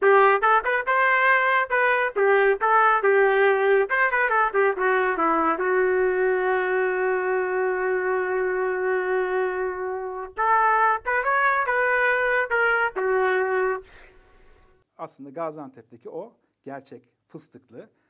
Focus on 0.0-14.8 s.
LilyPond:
\new Staff \with { instrumentName = "trumpet" } { \time 4/4 \tempo 4 = 139 g'4 a'8 b'8 c''2 | b'4 g'4 a'4 g'4~ | g'4 c''8 b'8 a'8 g'8 fis'4 | e'4 fis'2.~ |
fis'1~ | fis'1 | a'4. b'8 cis''4 b'4~ | b'4 ais'4 fis'2 | }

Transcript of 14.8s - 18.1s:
aslında Gaziantep'teki o gerçek fıstıklı